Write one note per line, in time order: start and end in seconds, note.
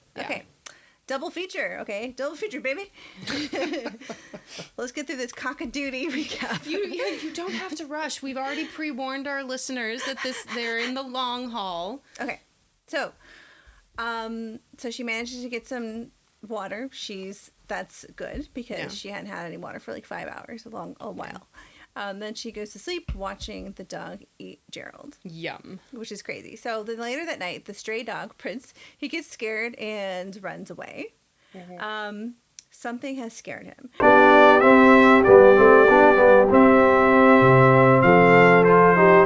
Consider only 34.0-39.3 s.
34.00 34.63 B3
34.00 34.61 D4
34.00 38.02 G4
34.00 34.60 D5
34.60 35.23 C4
34.60 35.25 C4
34.60 35.22 E5
35.24 35.58 G3
35.24 35.55 B3
35.24 36.47 D5
35.55 35.89 A3
35.55 35.86 C4
35.89 36.17 B3
35.89 36.15 D4
36.15 36.48 G3
36.15 36.46 B3
36.50 38.66 C4
36.50 37.41 C4
36.50 38.01 E5
37.41 38.03 C3
38.01 39.26 F3
38.01 38.97 A4
38.01 38.63 F5
38.64 38.96 F4
38.64 39.26 C5
38.96 39.26 D#4
38.96 39.26 G4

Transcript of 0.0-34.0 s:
Yeah. Okay. Double feature. Okay. Double feature, baby. Let's get through this cockadoodie recap. You, yeah, you don't have to rush. We've already pre-warned our listeners that this they're in the long haul. Okay. So, um, so she manages to get some water. She's that's good because Yeah. she hadn't had any water for like five hours, a long a while. Um, then she goes to sleep watching the dog eat Gerald. Yum. which is crazy. So then later that night, the stray dog Prince he gets scared and runs away. Um, something has scared him.